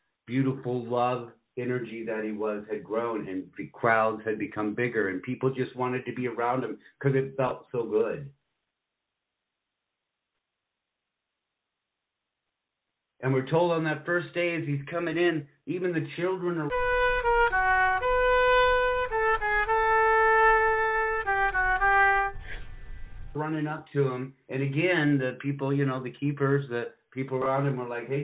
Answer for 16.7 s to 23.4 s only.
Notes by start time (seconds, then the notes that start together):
16.70 B4
17.23 A#4
17.50 F#4
18.01 B4
19.10 A4
19.40 G#4
19.67 A4
21.25 G4
21.52 F#4
21.79 G4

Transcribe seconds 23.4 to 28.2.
running up to him. And again, the people, you know, the keepers, the people around him were like, hey,